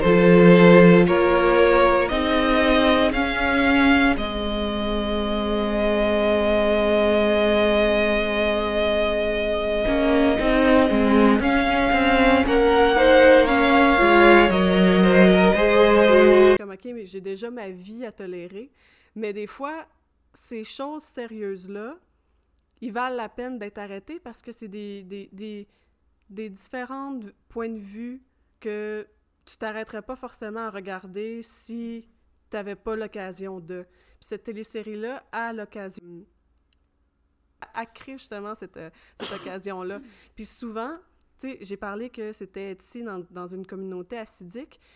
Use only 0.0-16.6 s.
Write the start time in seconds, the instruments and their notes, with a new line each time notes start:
0.00 cello F3, viola F4, violin A4 C5
1.06 cello A#3, violin A#4 C#5
2.08 cello C4, viola D#4, violin G#4 D#5
3.12 cello C#4, viola C#4, violin F5
4.16 cello G#3, viola C4, violin D#5
9.85 cello A#3, viola C#4
10.37 cello C4, viola D#4
10.88 cello G#3, viola C4
11.39 cello C#4, viola C#4, violin F5
11.92 cello C4
12.45 cello A#3, violin A#4 F#5
12.96 viola D#4, violin C5
13.45 viola C#4, violin C#5 F5
13.98 cello G#3, viola F4
14.49 cello F#3, viola A#4, violin D#5
15.02 violin C5
15.32 violin A#4
15.54 cello G#3, viola G#4, violin C5
16.08 viola F#4